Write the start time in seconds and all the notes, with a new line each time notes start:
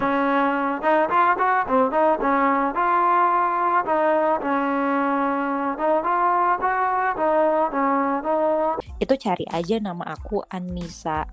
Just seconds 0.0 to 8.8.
0.00 C#4
0.81 D#4
1.09 F4
1.38 F#4
1.68 C4
1.91 D#4
2.21 C#4
2.74 F4
3.85 D#4
4.40 C#4
5.78 D#4
6.03 F4
6.61 F#4
7.16 D#4
7.71 C#4
8.23 D#4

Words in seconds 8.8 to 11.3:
itu cari aja nama aku Anissa.